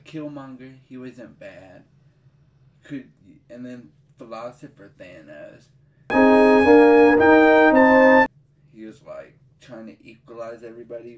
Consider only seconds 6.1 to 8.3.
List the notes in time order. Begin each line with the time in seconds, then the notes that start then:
6.10 C4 D#4 G#4 G#5
6.63 A#3 D4 A#4
7.17 D#4 G5
7.71 C4 C5 A5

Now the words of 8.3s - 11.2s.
He was like trying to equalize everybody,